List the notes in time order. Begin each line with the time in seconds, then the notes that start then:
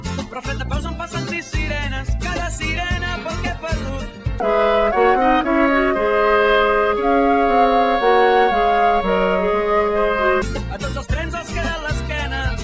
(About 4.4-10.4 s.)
4.40 G#3 G#4 B4 E5
4.91 A#3 F#4 C#5 F#5
5.14 C4 D#4 D#5
5.43 C#4 E4 C#5 E5
5.67 F#4 D#5
5.94 G#3 G#4 C5
6.95 C#4 C#5 F5
7.47 C4
8.00 A#3 F#4 F#5
8.50 G#3 G#4 F5
9.02 F#3 A#4 D#5
9.38 G#4
9.52 G#3
9.94 C5
10.18 F#4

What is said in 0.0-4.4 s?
Però fent de peus em fa sentir sirenes, cada sirena pel que he perdut.